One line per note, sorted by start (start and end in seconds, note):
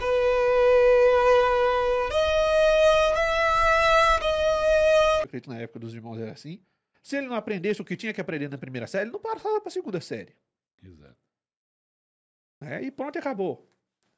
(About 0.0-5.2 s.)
0.00 2.10 B4
2.10 3.15 D#5
3.15 4.20 E5
4.21 5.24 D#5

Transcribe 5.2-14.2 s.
eu acredito que na época dos irmãos era assim. Se ele não aprendesse o que tinha que aprender na primeira série, ele não passava para a segunda série. Exato. É, e pronto, acabou.